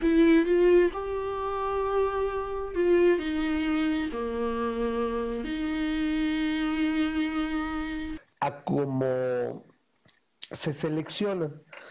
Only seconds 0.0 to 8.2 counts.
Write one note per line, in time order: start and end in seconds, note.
0.02 0.45 E4
0.45 0.91 F4
0.93 2.74 G4
2.74 3.18 F4
3.18 4.09 D#4
4.12 5.44 A#3
5.44 8.17 D#4